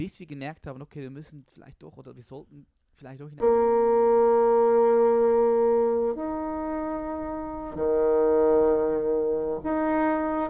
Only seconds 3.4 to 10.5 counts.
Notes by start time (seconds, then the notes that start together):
3.40 A#3
6.14 D#4
7.75 D#3
9.63 D#4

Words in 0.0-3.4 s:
bis wir gemerkt haben, okay, wir müssen vielleicht doch oder wir sollten vielleicht doch in